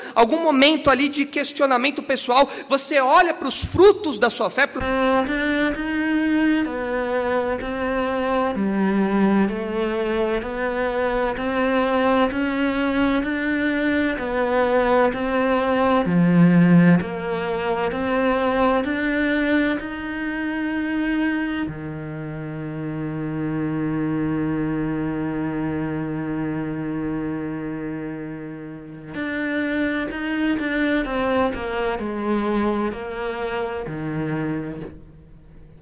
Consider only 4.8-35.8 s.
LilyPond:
\new Staff \with { instrumentName = "cello" } { \time 4/4 \tempo 4 = 64 c'8 d'8 dis'4 b4 c'4 | g4 a4 b4 c'4 | cis'4 d'4 b4 c'4 | f4 ais4 c'4 d'4 |
dis'2 dis2~ | dis1~ | dis2 d'4 dis'8 d'8 | c'8 ais8 gis4 ais4 dis4 | }